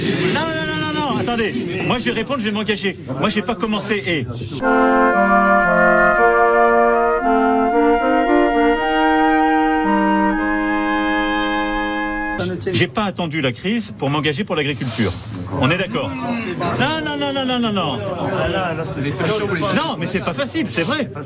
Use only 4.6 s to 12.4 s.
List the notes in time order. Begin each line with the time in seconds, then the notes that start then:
4.60 A3 C4 F4 C5
5.12 G3 A#3 D5
5.63 F3 A3 D#5
6.17 A#3 D5
6.93 D#5
7.20 A3 C4 F5
7.71 A#3 D4 A#4
7.99 C4 D#4
8.25 D4 F4
8.49 A#3 D4
8.74 D#4 G5
9.83 G3 A#5
10.31 G#3 G#5
10.37 C5